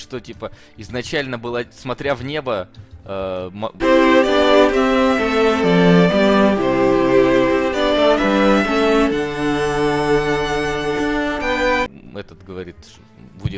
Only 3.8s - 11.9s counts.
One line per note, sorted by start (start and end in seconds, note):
3.80 4.25 C4
3.80 4.25 E4
3.80 5.18 G4
3.80 4.23 C5
4.23 4.71 B3
4.23 4.73 D4
4.23 4.69 D5
4.71 5.17 C4
4.71 6.08 C4
4.71 5.63 E5
5.18 5.63 A3
5.18 6.10 A4
5.63 6.10 F3
5.63 6.56 D5
6.08 6.57 G3
6.08 6.54 B3
6.08 7.96 G4
6.56 7.49 C3
6.56 7.72 E4
6.56 7.73 C5
7.50 7.73 C4
7.73 7.95 B3
7.73 8.66 D4
7.73 8.17 D5
7.95 8.18 A3
7.95 8.17 A4
8.17 8.65 G3
8.17 8.64 B4
8.17 9.09 E5
8.65 9.10 A3
8.65 9.11 C#4
8.65 11.42 A4
9.10 10.95 D3
9.10 11.86 D4
9.10 11.40 F#5
10.98 11.40 D4
11.40 11.86 B3
11.40 11.86 B4
11.40 11.86 G5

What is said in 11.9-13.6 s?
этот говорит, Вуди